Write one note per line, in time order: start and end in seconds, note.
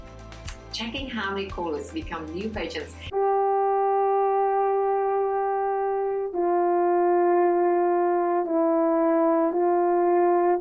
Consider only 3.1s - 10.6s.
3.11 6.33 G4
6.33 8.45 F4
8.45 9.52 E4
9.52 10.59 F4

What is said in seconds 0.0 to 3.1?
Checking how many callers become new patients